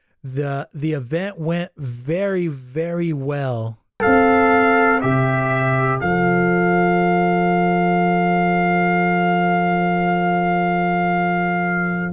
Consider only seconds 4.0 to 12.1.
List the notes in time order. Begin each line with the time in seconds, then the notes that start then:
4.00 C4 A4 C5 F5
5.01 C3 G4 E5
6.00 F3 A4 F5